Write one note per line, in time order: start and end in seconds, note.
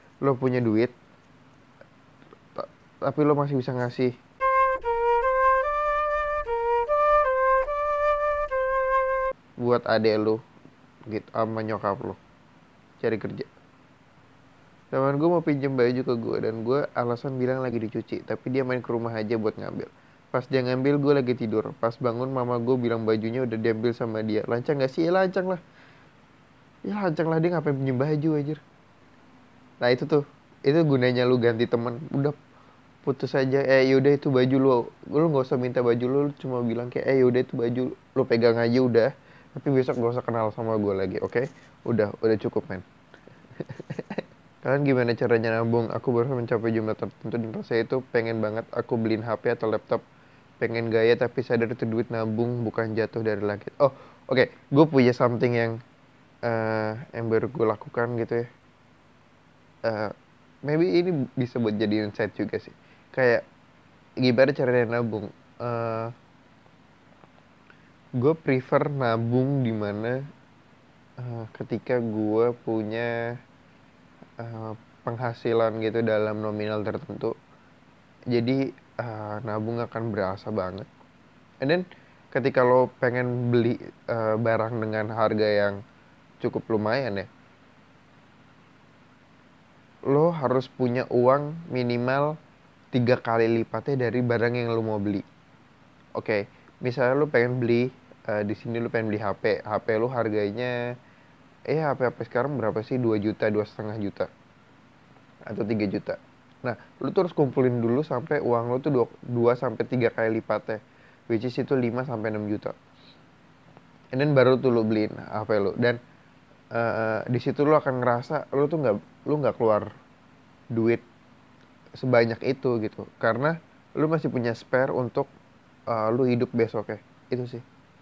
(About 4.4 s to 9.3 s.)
4.40 4.78 C5
4.83 5.22 A#4
5.22 5.62 C5
5.62 6.44 D5
6.46 6.86 A#4
6.87 7.24 D5
7.24 7.64 C5
7.66 8.47 D5
8.50 9.31 C5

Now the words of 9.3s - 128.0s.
buat adek lo gitu sama nyokap lo. Cari kerja. Teman gue mau pinjem baju ke gue dan gue alasan bilang lagi dicuci tapi dia main ke rumah aja buat ngambil. Pas dia ngambil gue lagi tidur. Pas bangun mama gue bilang bajunya udah diambil sama dia. Lancang gak sih? Ya lancang lah. Ya lancang lah. Dia ngapain pinjem baju aja nah itu tuh. Itu gunanya lu ganti teman udah putus aja eh yaudah itu baju lu. Lu nggak usah minta baju lu cuma bilang kayak eh yaudah itu baju lu pegang aja udah. Tapi besok gak usah kenal sama gue lagi oke? Udah udah cukup men. Kalian gimana caranya nabung? Aku baru mencapai jumlah tertentu di masa itu pengen banget aku beliin HP atau laptop. Pengen gaya tapi sadar itu duit nabung bukan jatuh dari langit. Oh oke gue punya something yang eh yang baru gue lakukan gitu ya. Eh maybe ini bisa buat jadi insight juga sih kayak gimana caranya nabung. Eh gue prefer nabung di mana eh, ketika gue punya eh, penghasilan gitu dalam nominal tertentu. Jadi eh, nabung akan berasa banget. And then ketika lo pengen beli eh, barang dengan harga yang cukup lumayan ya lo harus punya uang minimal tiga kali lipatnya dari barang yang lo mau beli. Oke, misalnya lo pengen beli eh, di sini lo pengen beli HP, HP lo harganya eh HP HP sekarang berapa sih? 2 juta, dua setengah juta atau 3 juta. Nah, lo tuh harus kumpulin dulu sampai uang lo tuh 2 sampai 3 kali lipatnya, which is itu 5 sampai 6 juta. And then baru tuh lo beliin HP lo dan eh, di situ lo akan ngerasa lo tuh nggak lo nggak keluar duit sebanyak itu gitu. Karena lu masih punya spare untuk uh, lu hidup besok ya itu sih.